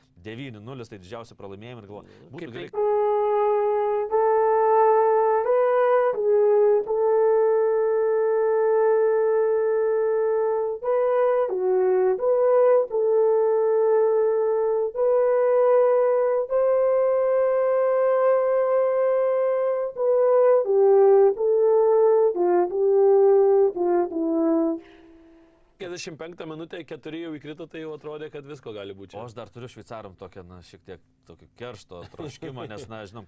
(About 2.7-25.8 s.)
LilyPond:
\new Staff \with { instrumentName = "horn" } { \time 4/4 \tempo 4 = 87 gis'2 a'2 | b'4 gis'4 a'2~ | a'2.~ a'8. b'16~ | b'8. fis'4 b'4 a'4~ a'16~ |
a'4.~ a'16 b'2~ b'16 | c''1~ | c''4 b'4 g'4 a'4~ | a'8 f'8 g'4. f'8 e'4 | }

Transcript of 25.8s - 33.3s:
55 minutę, 4 jau įkrito, tai jau atrodė, kad visko gali būti. O aš dar turiu šveicaram tokią, na, šiek tiek tokį keršto troškimą, nes, na, žinom,